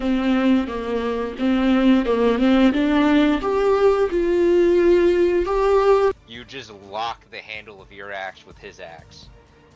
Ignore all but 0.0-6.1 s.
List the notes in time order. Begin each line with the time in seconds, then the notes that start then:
0.00 C4
0.67 A#3
1.38 C4
2.05 A#3
2.38 C4
2.72 D4
3.41 G4
4.10 F4
5.45 G4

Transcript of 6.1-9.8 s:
you just lock the handle of your axe with his axe.